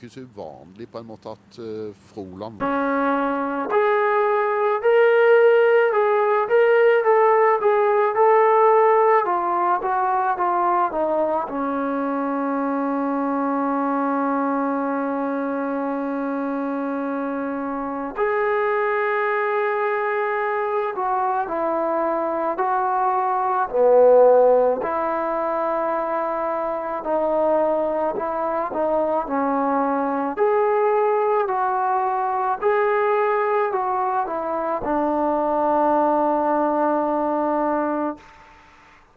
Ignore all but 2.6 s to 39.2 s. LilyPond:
\new Staff \with { instrumentName = "trombone" } { \time 4/4 \tempo 4 = 54 cis'4 gis'4 ais'4 gis'8 ais'8 | a'8 gis'8 a'4 f'8 fis'8 f'8 dis'8 | cis'1~ | cis'2 gis'2~ |
gis'8 fis'8 e'4 fis'4 b4 | e'2 dis'4 e'8 dis'8 | cis'4 gis'4 fis'4 gis'4 | fis'8 e'8 d'2. | }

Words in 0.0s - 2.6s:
ikke så uvanlig på en måte at uh, Froland